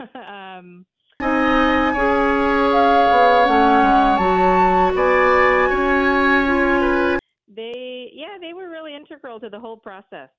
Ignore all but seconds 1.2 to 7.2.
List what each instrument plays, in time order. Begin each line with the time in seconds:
1.20 bassoon C4, clarinet D#4, oboe D#5, flute G#5
1.93 bassoon C#4, clarinet G#4, oboe C#5
2.72 flute F5
3.11 bassoon B3
3.44 bassoon A3, clarinet C#4, flute F#5
3.82 bassoon G#3
4.16 bassoon F#3, clarinet F#4, flute A5
4.94 bassoon B3, oboe D5, flute G#5
5.69 bassoon C#4, oboe C#5
6.46 clarinet F4
6.80 oboe B4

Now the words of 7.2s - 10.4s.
they yeah they were really integral to the whole process.